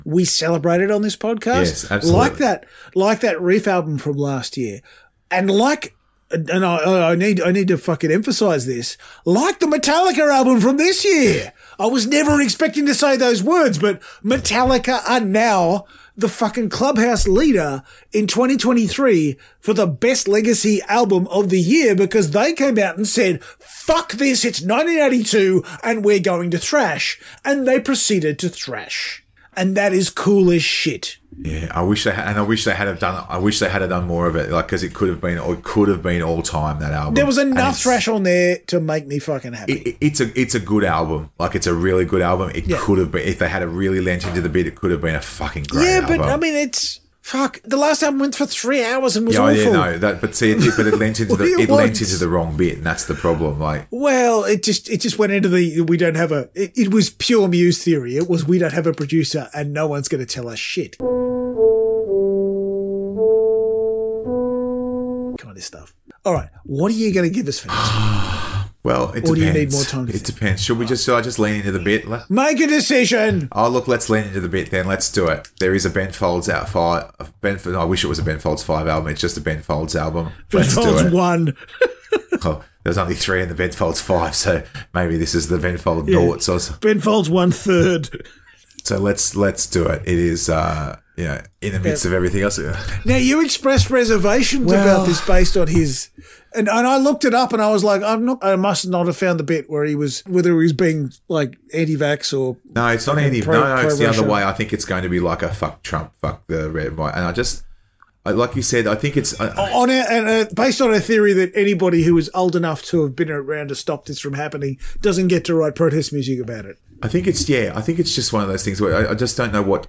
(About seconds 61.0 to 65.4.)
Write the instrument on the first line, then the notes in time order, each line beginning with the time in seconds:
tuba
61.00 B3
61.55 A3
62.06 G3
63.15 A3
64.24 B3